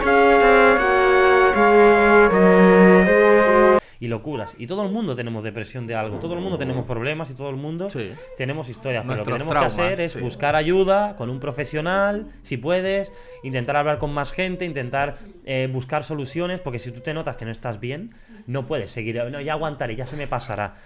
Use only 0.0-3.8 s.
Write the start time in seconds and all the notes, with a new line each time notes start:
0.00 C#4 G#4 C#5 F5
0.40 C4
0.76 A#3 F#4 F#5
1.54 G#3 G#4 F5
2.28 F#3 A#4 D#5
3.05 G#3 G#4 C5
3.46 F#4